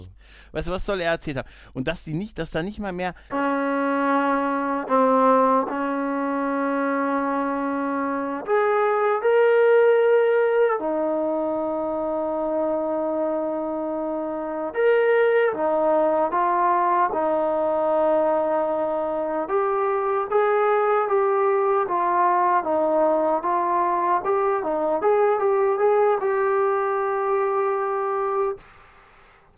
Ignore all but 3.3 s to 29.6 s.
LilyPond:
\new Staff \with { instrumentName = "trombone" } { \time 4/4 \tempo 4 = 76 cis'2 c'4 cis'4~ | cis'2~ cis'8 gis'4 ais'8~ | ais'4. dis'2~ dis'8~ | dis'2~ dis'8 ais'4 dis'8~ |
dis'8 f'4 dis'2~ dis'8~ | dis'8 g'4 gis'4 g'4 f'8~ | f'8 dis'4 f'4 g'8 dis'8 gis'8 | g'8 gis'8 g'2. | }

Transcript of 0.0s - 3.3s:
so. Weißt du, was soll er erzählt haben? Und dass die nicht, dass da nicht mal mehr